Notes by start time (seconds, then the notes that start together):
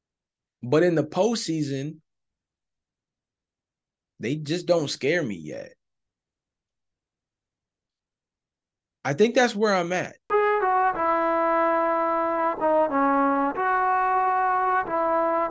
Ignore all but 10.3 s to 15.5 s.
10.30 G#4
10.61 F#4
10.94 E4
12.60 D#4
12.89 C#4
13.55 F#4
14.86 E4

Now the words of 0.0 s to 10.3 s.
But in the postseason, they just don't scare me yet. I think that's where I'm at.